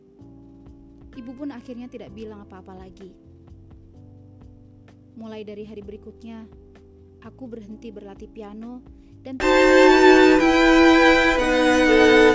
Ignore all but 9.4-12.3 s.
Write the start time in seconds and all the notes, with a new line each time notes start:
9.40 D#4 F#4 C5 A5
9.89 B4
10.39 E4 G5
11.37 B3 D#4 F#5
11.86 A4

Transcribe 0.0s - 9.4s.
Ibu pun akhirnya tidak bilang apa-apa lagi. Mulai dari hari berikutnya, aku berhenti berlatih piano dan